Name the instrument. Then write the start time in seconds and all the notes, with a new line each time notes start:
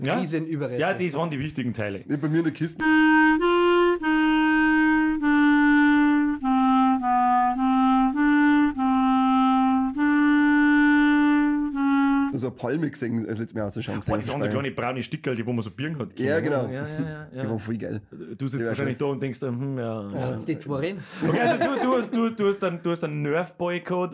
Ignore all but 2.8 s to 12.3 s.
clarinet
2.80 D#4
3.38 F4
4.00 D#4
5.19 D4
6.40 C4
6.99 B3
7.55 C4
8.13 D4
8.75 C4
9.94 D4
11.71 C#4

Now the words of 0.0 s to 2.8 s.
Ja? Riesenüberreste. ja, das waren die wichtigen Teile. Ich hab bei mir in der Kiste